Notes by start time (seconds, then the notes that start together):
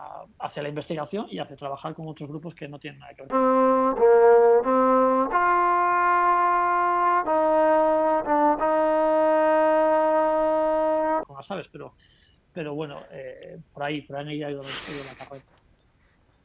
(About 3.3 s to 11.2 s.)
3.30 C4
3.97 A#3
4.63 C4
5.31 F4
7.25 D#4
8.25 D4
8.59 D#4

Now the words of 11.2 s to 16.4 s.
con las aves, pero, pero bueno, eh, por ahí, por ahí ha ido la carrera.